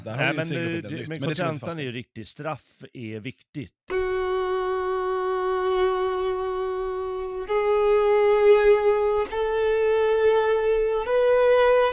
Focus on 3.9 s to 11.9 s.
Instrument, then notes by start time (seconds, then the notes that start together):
violin
3.90 F#4
7.47 G#4
9.31 A4
11.06 B4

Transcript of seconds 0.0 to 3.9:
Där har Nej, men, det, men men det vi inte kontentan är ju riktigt. Straff är viktigt.